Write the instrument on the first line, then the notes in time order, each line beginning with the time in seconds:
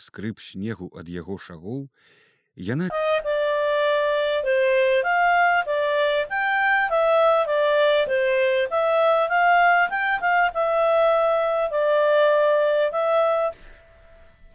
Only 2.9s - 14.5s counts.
clarinet
2.90 D#5
3.23 D5
4.43 C5
5.03 F5
5.65 D5
6.29 G5
6.89 E5
7.46 D5
8.07 C5
8.70 E5
9.28 F5
9.89 G5
10.20 F5
10.54 E5
11.70 D5
12.91 E5